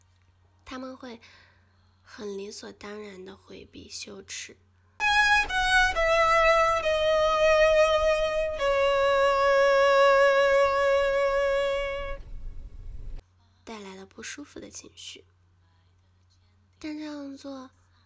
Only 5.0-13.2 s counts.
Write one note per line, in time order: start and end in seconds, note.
5.00 5.45 G#5
5.49 5.94 F#5
5.94 6.82 E5
6.82 8.58 D#5
8.58 12.16 C#5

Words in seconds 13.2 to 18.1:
带来的不舒服的情绪，但这样做